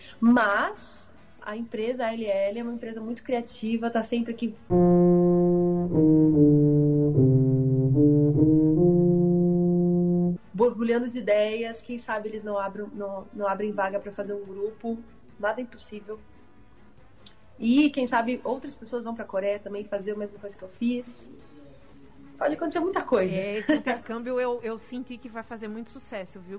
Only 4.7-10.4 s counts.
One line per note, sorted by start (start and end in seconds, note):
4.70 5.90 F3
5.93 6.33 D#3
6.33 7.14 D3
7.16 7.93 C3
7.93 8.34 D3
8.36 8.75 D#3
8.75 10.36 F3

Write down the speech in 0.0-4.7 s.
Mas a empresa a LL é uma empresa muito criativa, tá sempre aqui